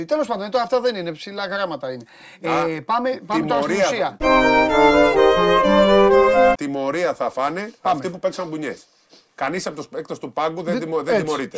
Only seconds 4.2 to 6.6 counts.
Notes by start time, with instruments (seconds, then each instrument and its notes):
4.20 bassoon C3, horn D#4, flute C5, violin G5
4.41 flute A#4
4.68 bassoon D3, flute A4, violin F5
4.91 horn D4, flute B4
5.11 bassoon D#3, horn G4, flute C5, violin D#5
5.35 bassoon F3, horn G#4
5.62 bassoon G3, horn D4, violin D5
5.84 horn G4, flute B4
6.08 bassoon G#3, flute C5, violin C5
6.32 horn C4, flute F5